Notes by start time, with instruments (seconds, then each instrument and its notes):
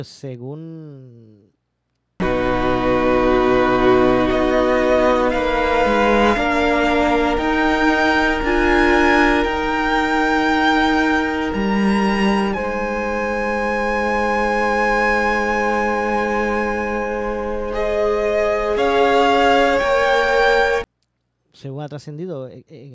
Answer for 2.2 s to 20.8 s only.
2.20 cello B2, viola D#4, violin F#4 B4
4.29 cello B3, violin D#5
5.29 cello A#3, violin B4 F5
5.84 cello G#3
6.36 cello A#3, viola D4, violin A#4
7.37 cello D#4, viola D#4, violin G5
8.42 cello D4, viola F4, violin G#5
9.43 cello D#4, viola D#4, violin G5
11.53 cello G3, violin A#5
12.53 cello G#3, violin C5 G#5
17.72 viola G#4, violin D#5
18.76 cello C#4, violin C#5 F5
19.79 cello A#3, viola A#4, violin G5